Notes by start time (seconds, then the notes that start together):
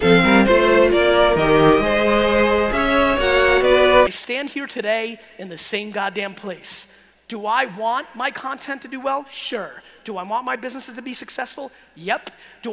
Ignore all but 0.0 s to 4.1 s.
0.00 F3 C4 A4 F5
0.23 G3 A#4
0.44 A3 F4 C5
0.91 A#3 A#4 D5
1.35 D#3 G4 D#5
1.79 G#3 G#4 C5
2.71 C#4 C#5 E5
3.17 A#3 F#4 F#5
3.61 B3 B4 D5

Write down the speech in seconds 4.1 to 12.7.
stand here today in the same goddamn place. Do I want my content to do well? Sure. Do I want my businesses to be successful? Yep. Do